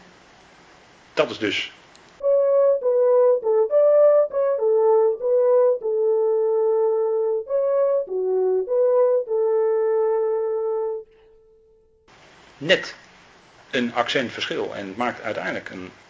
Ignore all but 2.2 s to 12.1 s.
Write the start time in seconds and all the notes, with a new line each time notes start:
2.20 C#5
2.82 B4
3.42 A4
3.69 D5
4.30 C#5
4.58 A4
5.20 B4
5.81 A4
7.46 C#5
8.07 F#4
8.67 B4
9.27 A4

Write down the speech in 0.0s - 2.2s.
Dat is dus